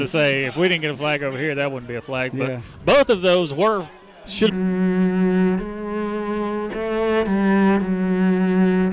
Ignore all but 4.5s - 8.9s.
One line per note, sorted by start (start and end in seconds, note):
4.50 5.58 F#3
5.58 6.69 G#3
6.73 7.26 A3
7.26 7.80 G3
7.80 8.91 F#3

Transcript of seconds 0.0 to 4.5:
to say, if we didn't get a flag over here, that wouldn't be a flag. But Yeah. both of those were, Should've-